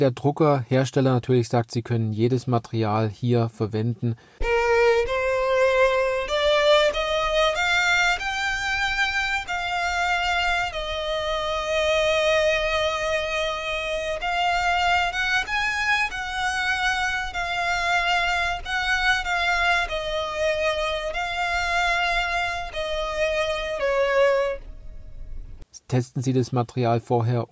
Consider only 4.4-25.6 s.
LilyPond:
\new Staff \with { instrumentName = "violin" } { \time 4/4 \tempo 4 = 95 ais'4 c''2 d''4 | dis''4 f''4 g''2 | f''2 dis''2~ | dis''2.~ dis''8 f''8~ |
f''4 fis''8 gis''4 fis''4.~ | fis''8 f''2 fis''4 f''8~ | f''8 dis''2 f''4.~ | f''4 dis''4.~ dis''16 cis''4~ cis''16 | }